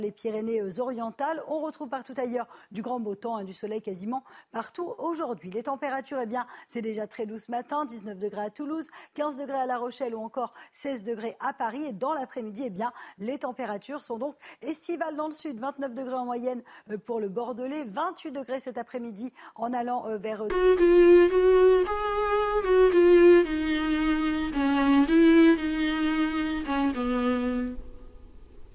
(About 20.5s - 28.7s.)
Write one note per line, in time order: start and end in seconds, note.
20.50 20.77 F#4
20.77 21.29 F4
21.29 21.83 F#4
21.86 22.64 G#4
22.64 22.91 F#4
22.92 23.44 F4
23.44 24.51 D#4
24.53 25.07 C#4
25.07 25.57 E4
25.57 26.64 D#4
26.66 26.92 C#4
26.94 27.75 B3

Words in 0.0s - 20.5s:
les Pyrénées orientales. On retrouve partout ailleurs du grand beau temps, hein, du soleil quasiment partout aujourd'hui. Les températures, eh bien, c'est déjà très doux ce matin, 19 degrés à Toulouse, 15 degrés à La Rochelle ou encore 16 degrés à Paris. Et dans l'après-midi, eh bien, les températures sont donc estivales dans le sud, 29 degrés en moyenne euh, pour le Bordelais, 28 degrés cet après-midi en allant euh, vers euh,